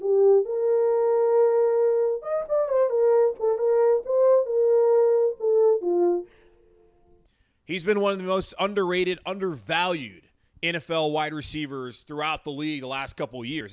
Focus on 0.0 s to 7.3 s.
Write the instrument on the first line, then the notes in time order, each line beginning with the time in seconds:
horn
0.00 G4
0.45 A#4
2.22 D#5
2.48 D5
2.68 C5
2.90 A#4
3.39 A4
3.58 A#4
4.05 C5
4.45 A#4
5.39 A4
5.81 F4